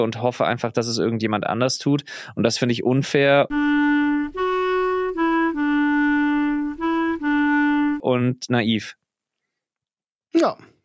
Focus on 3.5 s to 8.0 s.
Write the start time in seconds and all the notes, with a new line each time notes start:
3.50 D4
4.34 F#4
5.13 E4
5.53 D4
6.77 E4
7.19 D4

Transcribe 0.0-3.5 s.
und hoffe einfach, dass es irgendjemand anders tut. Und das finde ich unfair